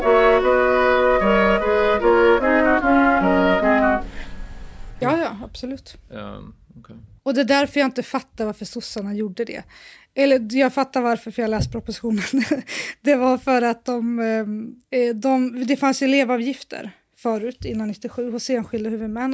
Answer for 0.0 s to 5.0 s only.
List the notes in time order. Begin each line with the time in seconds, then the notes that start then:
0.00 A#3 F#4 C#5 E5
0.41 B3 B4 D#5
1.19 G3 A#4 C#5
1.59 G#3 G#4 B4
1.99 A#3 F4 A#4 C#5
2.38 C4 D#4 G#4 D#5
2.64 F#4
2.80 C#4 F4 F5
3.20 F#3 A#4 D#5
3.58 G#3 C4 G#4
3.81 F#4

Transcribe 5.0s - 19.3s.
Ja, ja, absolut. Ehm, okej. Och det är därför jag inte fattar varför sossarna gjorde det. Eller jag fattar varför, för jag har läst propositionen. det var för att de, eh, de... Det fanns elevavgifter förut, innan 97, hos enskilda huvudmän.